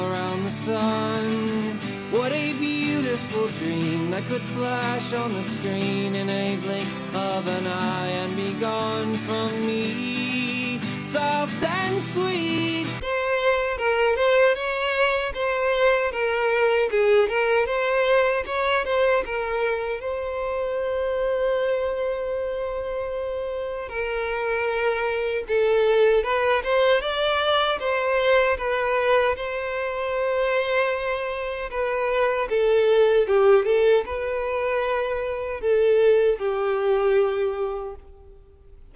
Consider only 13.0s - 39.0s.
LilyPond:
\new Staff \with { instrumentName = "violin" } { \time 4/4 \tempo 4 = 77 c''4 ais'8 c''8 cis''4 c''4 | ais'4 gis'8 ais'8 c''4 cis''8 c''8 | ais'4 c''2.~ | c''2 ais'2 |
a'4 b'8 c''8 d''4 c''4 | b'4 c''2. | b'4 a'4 g'8 a'8 b'4~ | b'4 a'4 g'2 | }